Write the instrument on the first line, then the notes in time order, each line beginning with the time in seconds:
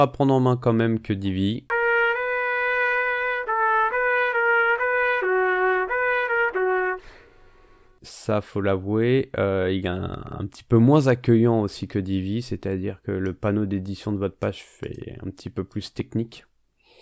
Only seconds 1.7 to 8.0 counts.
trumpet
1.70 A#4
2.14 B4
3.47 A4
3.91 B4
4.33 A#4
4.78 B4
5.22 F#4
5.89 B4
6.28 A#4
6.55 F#4